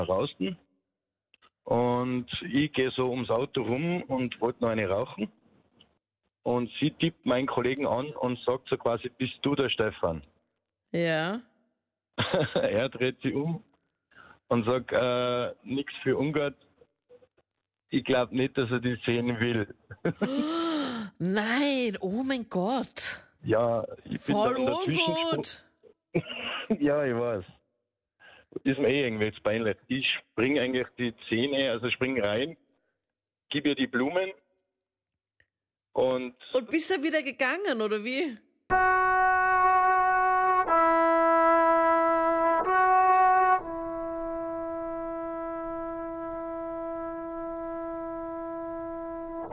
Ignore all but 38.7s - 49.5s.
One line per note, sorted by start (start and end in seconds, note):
38.70 40.67 F#4
40.67 42.63 E4
42.64 43.60 F#4
43.60 49.50 E4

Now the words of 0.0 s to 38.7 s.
draußen. Und ich gehe so ums Auto rum und wollte noch eine rauchen. Und sie tippt meinen Kollegen an und sagt so quasi, bist du der Stefan? Ja. er dreht sich um und sagt, äh, nichts für Ungarn. Ich glaube nicht, dass er die sehen will. Nein, oh mein Gott. Ja, ich bin Voll dann dazwischen gesprungen. ungut. Ja, ich weiß. Ist mir eh irgendwie jetzt peinlich. Ich spring eigentlich die Zähne, also spring rein, gib ihr die Blumen und Und bist du wieder gegangen, oder wie?